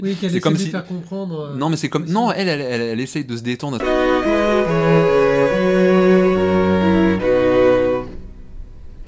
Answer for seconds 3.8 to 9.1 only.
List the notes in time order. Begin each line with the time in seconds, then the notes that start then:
3.80 B3 D#4 F#4 D#5
4.23 G#3 E4 B4
4.47 F#4
4.64 E3 G#4 C#5
5.08 C#3
5.51 F#3 F#4
6.35 F#2 A#4
6.81 E4
7.17 B2 D#4 F#4 B4